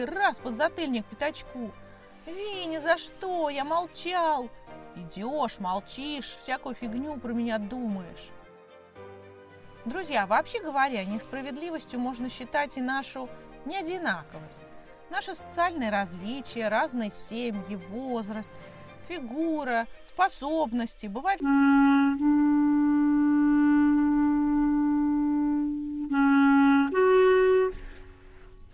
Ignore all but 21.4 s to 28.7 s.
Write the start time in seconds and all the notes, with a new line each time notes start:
21.40 C#4
22.16 D4
26.10 C#4
26.91 F#4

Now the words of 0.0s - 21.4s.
раз под затыльник Пятачку. «Винни, за что? Я молчал!» «Идешь, молчишь, всякую фигню про меня думаешь». Друзья, вообще говоря, несправедливостью можно считать и нашу неодинаковость. Наши социальные различия, разные семьи, возраст– фигура, способности. Бывает,